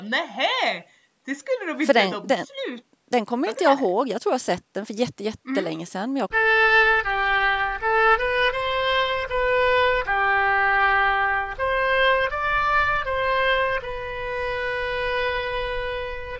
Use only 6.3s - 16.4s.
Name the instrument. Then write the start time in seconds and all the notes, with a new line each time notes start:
oboe
6.32 A4
7.04 G4
7.81 A4
8.18 B4
8.52 C5
9.29 B4
10.05 G4
11.58 C5
12.30 D5
13.05 C5
13.82 B4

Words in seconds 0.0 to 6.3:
Nähä! Det skulle de inte den- de den-. Den kommer inte jag ihåg. Jag tror jag sett den för jätte, jättelänge Mm. sedan. Men jag